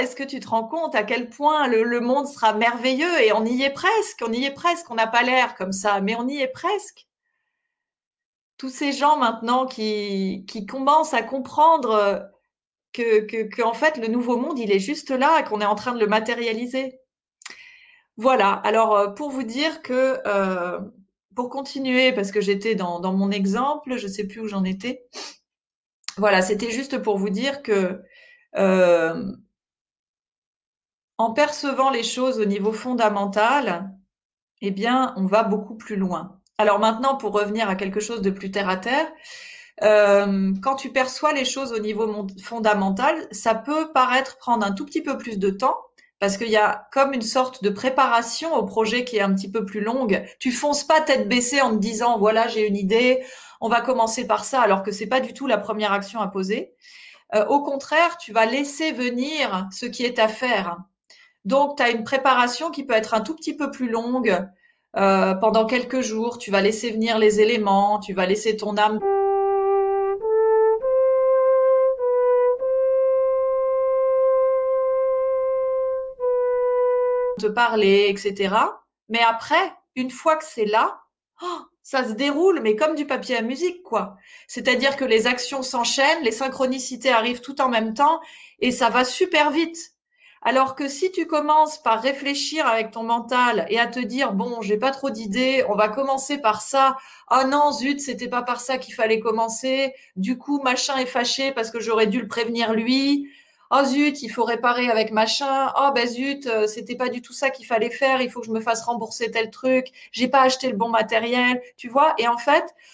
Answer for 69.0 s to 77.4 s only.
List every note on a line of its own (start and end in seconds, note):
69.00 70.20 G4
70.20 70.80 A4
70.81 71.97 C5
71.97 72.57 B4
72.59 76.18 C5
76.18 77.37 B4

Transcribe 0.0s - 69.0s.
est-ce que tu te rends compte à quel point le, le monde sera merveilleux? Et on y est presque, on y est presque, on n'a pas l'air comme ça, mais on y est presque tous ces gens maintenant qui, qui commencent à comprendre euh, que, que, en fait le nouveau monde il est juste là et qu'on est en train de le matérialiser. Voilà. Alors euh, pour vous dire que euh, pour continuer parce que j'étais dans, dans mon exemple, je sais plus où j'en étais. Voilà, c'était juste pour vous dire que en percevant les choses au niveau fondamental, eh bien, on va beaucoup plus loin. Alors maintenant, pour revenir à quelque chose de plus terre à terre, euh, quand tu perçois les choses au niveau fondamental, ça peut paraître prendre un tout petit peu plus de temps parce qu'il y a comme une sorte de préparation au projet qui est un petit peu plus longue. Tu fonces pas tête baissée en te disant voilà j'ai une idée, on va commencer par ça, alors que c'est pas du tout la première action à poser. Euh, au contraire, tu vas laisser venir ce qui est à faire. Donc, tu as une préparation qui peut être un tout petit peu plus longue, euh, pendant quelques jours, tu vas laisser venir les éléments, tu vas laisser ton âme